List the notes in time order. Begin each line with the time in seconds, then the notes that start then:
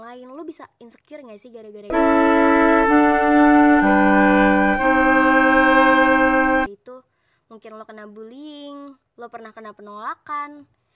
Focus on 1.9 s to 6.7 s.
1.90 C#4 E4 A4 E5
2.87 D4 F#5
3.81 G3 B4 G5
4.78 C4 D#4 C5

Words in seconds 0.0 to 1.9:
lain lo bisa insecure gak sih gara-gara